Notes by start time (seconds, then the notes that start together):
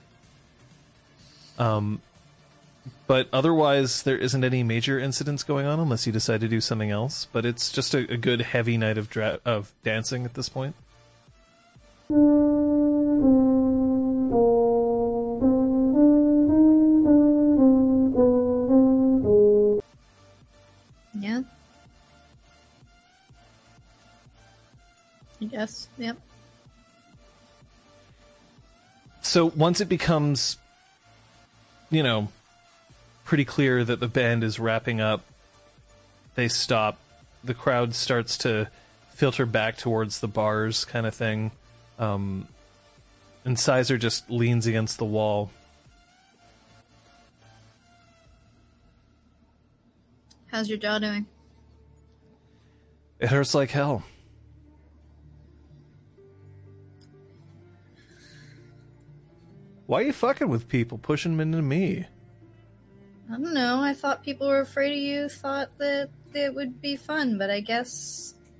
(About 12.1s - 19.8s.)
12.10 D4
13.21 C4
14.31 A#3
15.40 C4
15.93 D4
16.48 D#4
17.04 D4
17.56 C4
18.15 B3
18.68 C4
19.23 G#3